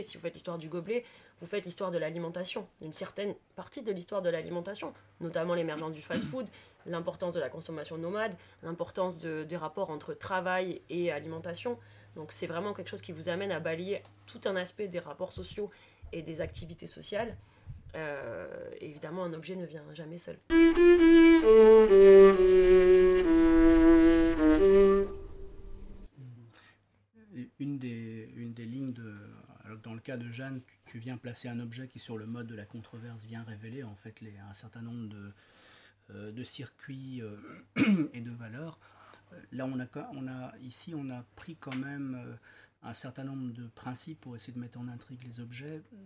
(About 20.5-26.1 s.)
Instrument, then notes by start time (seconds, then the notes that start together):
viola
20.50 E4
20.76 F4
20.99 E4
21.42 A3
21.88 G3
22.33 F#3
23.24 E3
24.36 D#3
24.58 G3